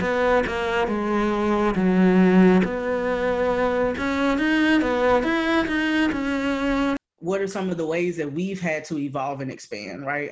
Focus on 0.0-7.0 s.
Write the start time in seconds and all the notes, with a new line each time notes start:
0.00 B3
0.46 A#3
0.87 G#3
1.75 F#3
2.64 B3
3.97 C#4
4.38 D#4
4.81 B3
5.23 E4
5.67 D#4
6.11 C#4